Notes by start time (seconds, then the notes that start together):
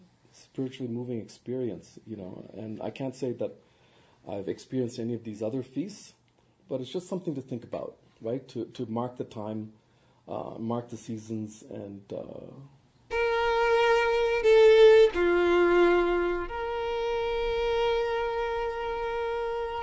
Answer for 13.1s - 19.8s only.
13.10 A#4
14.42 A4
15.14 F4
16.48 A#4